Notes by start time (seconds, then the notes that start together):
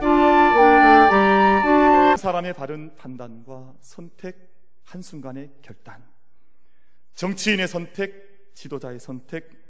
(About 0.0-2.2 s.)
0.00 D4 F4 D5 A5
0.53 A#3 D4 G5
0.81 A3
1.08 G3 G4 A#5
1.62 D4 F#4 A5
1.92 C5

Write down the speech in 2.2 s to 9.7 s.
사람의 바른 판단과 선택, 한순간의 결단. 정치인의 선택, 지도자의 선택,